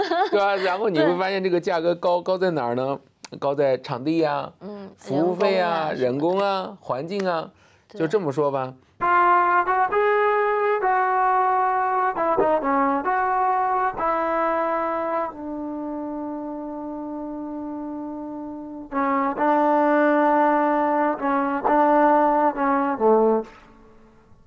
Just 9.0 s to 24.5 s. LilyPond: \new Staff \with { instrumentName = "trombone" } { \time 4/4 \tempo 4 = 133 f'4. fis'8 gis'2 | fis'2. e'8 dis'8 | cis'4 fis'2 e'4~ | e'2 d'2~ |
d'1~ | d'2 cis'4 d'4~ | d'2. cis'4 | d'2 cis'4 a4 | }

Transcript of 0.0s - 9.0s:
对吧？然后你会发现这个价格高高在哪儿呢？高在场地呀、嗯，服务费啊、人人工啊、环境啊，就这么说吧。